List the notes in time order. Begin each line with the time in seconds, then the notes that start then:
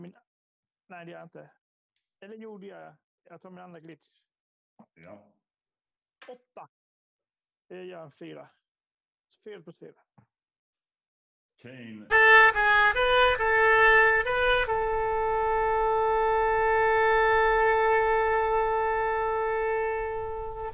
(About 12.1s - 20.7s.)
12.10 A4
12.54 G#4
12.95 B4
13.38 A4
14.25 B4
14.67 A4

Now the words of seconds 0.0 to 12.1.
min... Nej, det gör jag inte. Eller jo, det gör jag. Jag tar min andra glitch. Ja. Åtta. Det gör en fyra. Fyra plus fyra. Kane